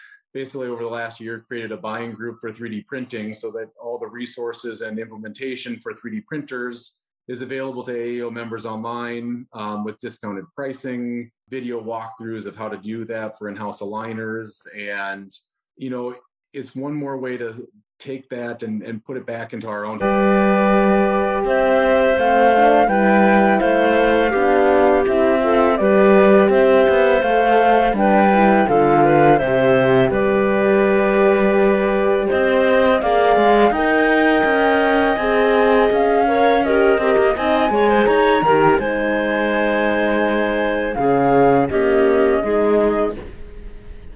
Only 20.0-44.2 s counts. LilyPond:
<<
  \new Staff \with { instrumentName = "flute" } { \time 4/4 \tempo 4 = 83 d''2 e''4 f''4 | g''4 f''2 e''4 | d''4 e''4 f''4 g''4 | f''4 e''4 d''2~ |
d''4 dis''4 f''4 g''4~ | g''4 gis''4 f''4 dis''4 | gis''4 ais''4 gis''2~ | gis''4 f''4 dis''2 | }
  \new Staff \with { instrumentName = "clarinet" } { \time 4/4 b'2 c''2 | b'4 c''4 g'4. a'8 | b'4 c''2 b'4 | a'8 b'8 c''4 b'2~ |
b'4 c''4 d''4 dis''4~ | dis''2~ dis''8 cis''8 ais'8 g'8 | dis''8 cis''16 c''16 cis''8 ais'8 c''2~ | c''4 gis'4 g'4 gis'4 | }
  \new Staff \with { instrumentName = "horn" } { \time 4/4 g'2. c'8 d'8 | e'2 d'4 e'8 f'8 | g'2 a'4 d'8 e'8 | f'4 g'2.~ |
g'2 gis'4 ais'4~ | ais'4 gis'4. ais'8 g'8 ais'8 | dis'8 gis'4 g'8 dis'2~ | dis'4 cis'4 ais4 dis'4 | }
  \new Staff \with { instrumentName = "cello" } { \time 4/4 g2 c'4 a4 | g4 a4 b4 c'4 | g4 c'8 b8 a4 g4 | d4 c4 g2~ |
g4 c'4 ais8 gis8 dis'4 | cis'4 c'4 cis'4. c'16 ais16 | c'8 gis8 dis'8 dis8 gis2~ | gis4 cis4 cis'4 gis4 | }
>>